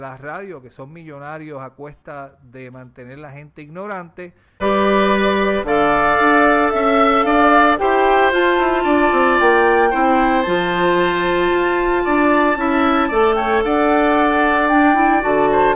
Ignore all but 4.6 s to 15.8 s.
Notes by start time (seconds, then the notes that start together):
4.60 G3 G4 B4 D5
5.63 D3 A4 D5 F5
6.19 D4
6.70 C#4 E5
7.22 D4 D5 F5
7.78 E4 G4 C5 G5
8.32 F4 A5
8.58 E4
8.83 D4 D5
9.11 C4
9.39 A#3 G5
9.90 C4 E4 C5
10.42 F3 F4 A5
11.50 F4
12.04 D4 D5
12.56 C#4 E4 E5
13.08 A3 A4 D5
13.34 C#5 G5
13.63 D4 D5 F#5
14.68 D4 G5
14.94 E4
15.21 D3 F#4 A5
15.51 C5